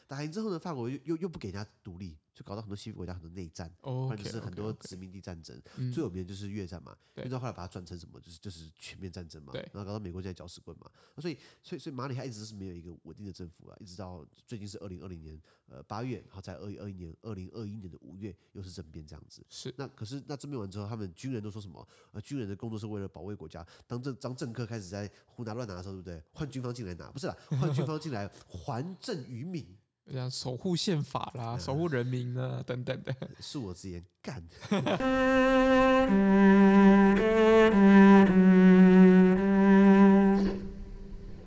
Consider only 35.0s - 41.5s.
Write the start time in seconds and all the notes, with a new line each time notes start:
35.00 C4
36.08 G3
37.18 A3
37.72 G3
38.28 F#3
39.36 G3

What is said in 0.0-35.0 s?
打赢之后呢，法国又又又不给人家独立。就搞到很多西非国家很多内战，或者是很多殖民地战争，最有名的就是越战嘛。越战后来把它转成什么？就是就是全面战争嘛。然后搞到美国现在搅屎棍嘛。所以所以所以马里他一直是没有一个稳定的政府啊，一直到最近是二零二零年呃八月，然后在二零二一年二零二一年的五月又是政变这样子。是那可是那政变完之后，他们军人都说什么？呃，军人的工作是为了保卫国家。当政当政客开始在胡拿乱拿的时候，对不对？换军方进来拿，不是啦，换军方进来还政于民。像守护宪法啦，守护人民啊，嗯、等等的， 恕我直言，干。